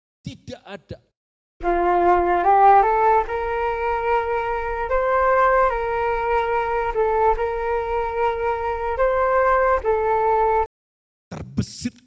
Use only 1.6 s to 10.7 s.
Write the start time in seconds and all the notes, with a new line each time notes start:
1.62 F4
2.43 G4
2.82 A4
3.27 A#4
4.89 C5
5.69 A#4
6.94 A4
7.36 A#4
8.97 C5
9.83 A4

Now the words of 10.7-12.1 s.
Terbesit